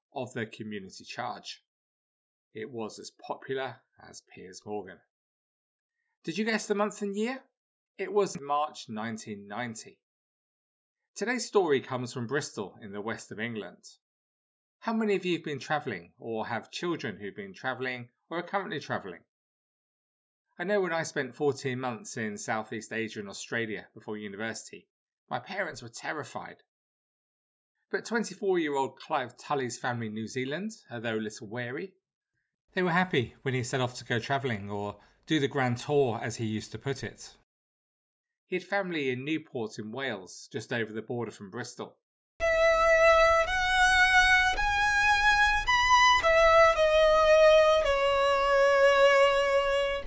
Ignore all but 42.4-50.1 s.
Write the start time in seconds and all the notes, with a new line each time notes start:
42.40 E5
43.46 F#5
44.56 G#5
45.66 B5
46.22 E5
46.75 D#5
47.84 C#5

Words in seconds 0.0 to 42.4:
of the community charge. It was as popular as Piers Morgan. Did you guess the month and year? It was March 1990. Today's story comes from Bristol in the west of England. How many of you have been travelling or have children who've been travelling or are currently travelling? I know when I spent 14 months in Southeast Asia and Australia before university, my parents were terrified. But 24 year old Clive Tully's family in New Zealand, although a little wary, they were happy when he set off to go travelling or do the grand tour as he used to put it. He had family in Newport in Wales, just over the border from Bristol,